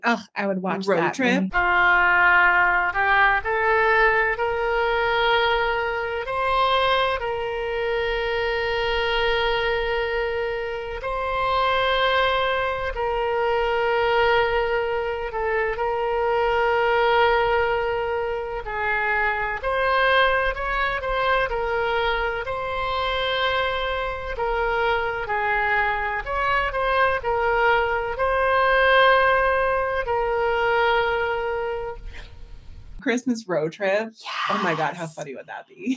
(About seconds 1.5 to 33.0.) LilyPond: \new Staff \with { instrumentName = "oboe" } { \time 4/4 \tempo 4 = 63 f'4. g'8 a'4 ais'4~ | ais'4 c''4 ais'2~ | ais'2 c''2 | ais'2~ ais'8 a'8 ais'4~ |
ais'2 gis'4 c''4 | cis''8 c''8 ais'4 c''2 | ais'4 gis'4 cis''8 c''8 ais'4 | c''2 ais'2 | }